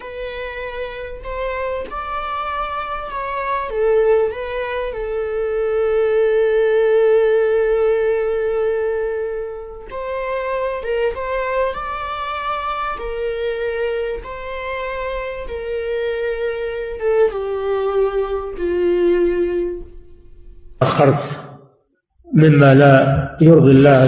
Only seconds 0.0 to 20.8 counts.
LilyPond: \new Staff \with { instrumentName = "viola" } { \time 4/4 \tempo 4 = 97 b'2 c''4 d''4~ | d''4 cis''4 a'4 b'4 | a'1~ | a'1 |
c''4. ais'8 c''4 d''4~ | d''4 ais'2 c''4~ | c''4 ais'2~ ais'8 a'8 | g'2 f'2 | }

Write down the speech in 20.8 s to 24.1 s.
أخرت مما لا يرضي الله